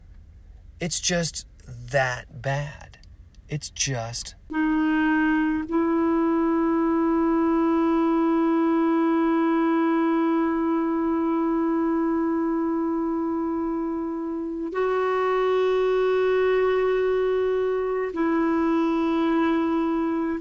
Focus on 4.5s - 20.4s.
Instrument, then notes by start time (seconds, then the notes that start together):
clarinet
4.50 D#4
5.68 E4
14.72 F#4
18.13 E4